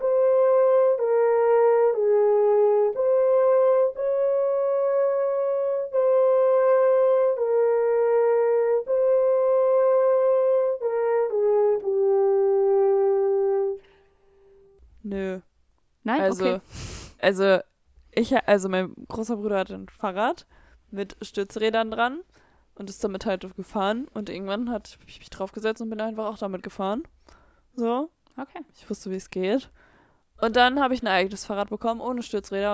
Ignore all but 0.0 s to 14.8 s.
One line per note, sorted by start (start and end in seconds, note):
0.00 0.98 C5
0.98 1.94 A#4
1.94 2.92 G#4
2.95 3.93 C5
3.95 5.92 C#5
5.92 7.37 C5
7.37 8.84 A#4
8.86 10.81 C5
10.81 11.30 A#4
11.30 11.79 G#4
11.82 13.79 G4